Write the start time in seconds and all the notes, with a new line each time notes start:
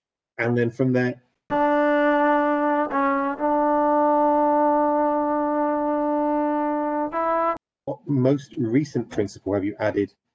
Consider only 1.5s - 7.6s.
1.50 D4
2.91 C#4
3.37 D4
7.11 E4